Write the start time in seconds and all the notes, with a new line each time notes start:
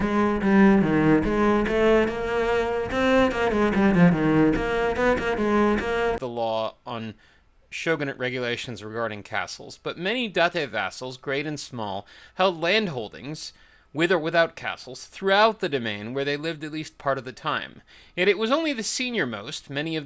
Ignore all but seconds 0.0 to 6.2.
0.00 G#3
0.41 G3
0.81 D#3
1.24 G#3
1.67 A3
2.07 A#3
2.91 C4
3.31 A#3
3.51 G#3
3.74 G3
3.94 F3
4.12 D#3
4.56 A#3
4.96 B3
5.18 A#3
5.37 G#3
5.79 A#3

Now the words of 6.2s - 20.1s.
the law on shogunate regulations regarding castles, but many date vassals, great and small, held landholdings, with or without castles, throughout the domain where they lived at least part of the time. Yet it was only the senior most, many of